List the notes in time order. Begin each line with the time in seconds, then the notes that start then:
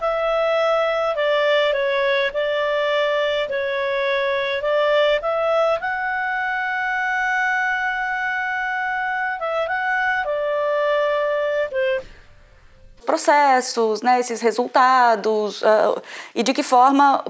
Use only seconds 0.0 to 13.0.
0.00 E5
1.15 D5
1.73 C#5
2.33 D5
3.49 C#5
4.62 D5
5.21 E5
5.80 F#5
9.39 E5
9.67 F#5
10.25 D5
11.71 C5